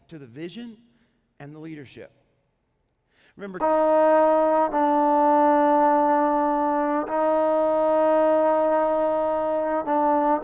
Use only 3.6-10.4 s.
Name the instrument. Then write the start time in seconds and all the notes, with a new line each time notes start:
trombone
3.60 D#4
4.70 D4
7.07 D#4
9.85 D4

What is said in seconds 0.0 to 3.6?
to the vision and the leadership. Remember,